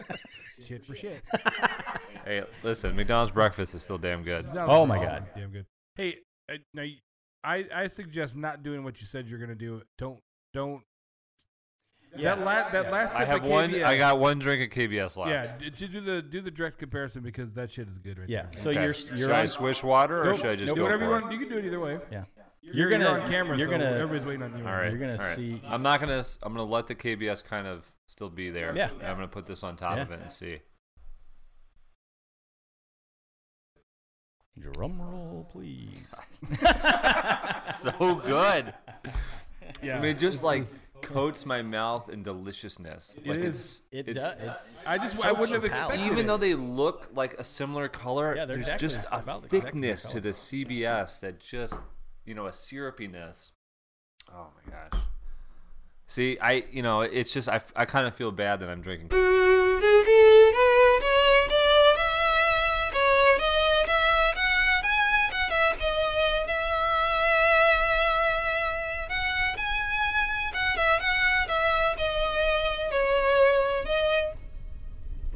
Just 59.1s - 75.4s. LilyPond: \new Staff \with { instrumentName = "violin" } { \time 4/4 \tempo 4 = 126 fis'4. gis'8 a'4 b'4 | cis''4 d''4 e''2 | cis''4 dis''4 e''4 fis''4 | gis''4 fis''8 e''8 dis''4. e''8~ |
e''1~ | e''4 fis''4 gis''2 | fis''8 e''8 fis''4 e''4 dis''4~ | dis''4 cis''2 dis''4 | }